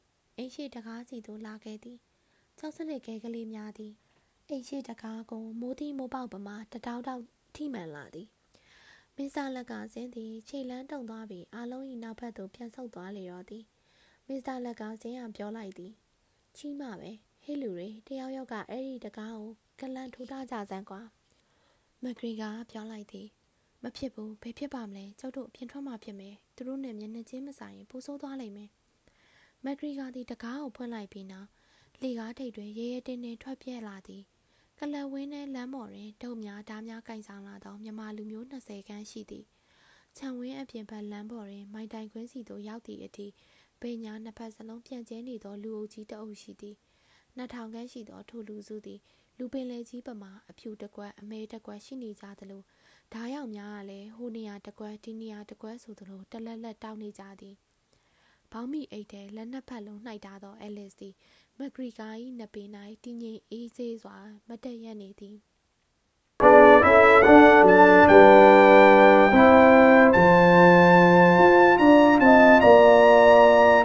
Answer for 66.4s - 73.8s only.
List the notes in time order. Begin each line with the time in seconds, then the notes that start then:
66.40 B3 D4 G#4 D5
66.81 C#4 E4 A4 E5
67.22 D4 F#5
67.62 F#3 A5
68.07 G3 B4 G5
69.30 C4 E4 C5
70.12 F3 F4 A5
71.38 F4
71.77 D4 D5 A#5
72.19 C4 D#5 A5
72.60 A#3 D5 A#5